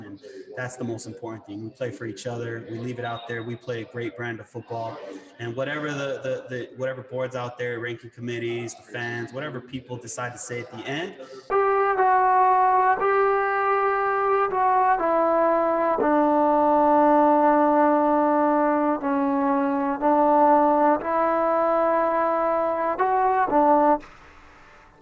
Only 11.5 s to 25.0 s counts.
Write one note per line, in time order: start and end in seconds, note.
11.50 11.97 G4
11.97 12.97 F#4
12.99 14.49 G4
14.50 14.98 F#4
14.98 15.98 E4
16.00 19.00 D4
19.00 19.99 C#4
19.99 20.99 D4
21.00 22.98 E4
22.98 23.48 F#4
23.50 24.00 D4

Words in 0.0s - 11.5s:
And that's the most important thing. We play for each other. We leave it out there. We play a great brand of football. And whatever the, the, the whatever boards out there, ranking committees, the fans, whatever people decide to say at the end